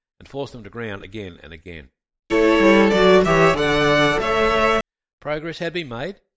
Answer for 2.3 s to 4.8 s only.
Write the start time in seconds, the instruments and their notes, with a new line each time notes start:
2.30 cello A3, viola E4, violin A4 C#5
2.59 cello G3
2.89 cello F#3, viola F#4, violin D5
3.24 cello E3, viola G4, violin C#5 E5
3.53 cello D3, viola A4, violin D5 F#5
4.19 cello A3, violin C#5 E5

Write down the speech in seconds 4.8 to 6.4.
Progress had been made,